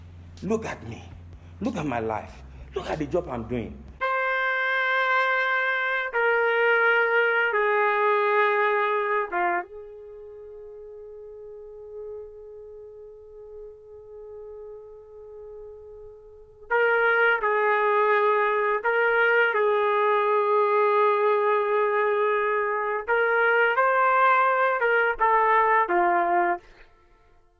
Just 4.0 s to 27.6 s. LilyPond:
\new Staff \with { instrumentName = "trumpet" } { \time 4/4 \tempo 4 = 85 c''2. ais'4~ | ais'4 gis'2~ gis'8 f'8 | gis'1~ | gis'1~ |
gis'2 ais'4 gis'4~ | gis'4 ais'4 gis'2~ | gis'2. ais'4 | c''4. ais'8 a'4 f'4 | }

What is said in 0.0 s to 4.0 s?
Look at me. Look at my life. Look at the job I'm doing.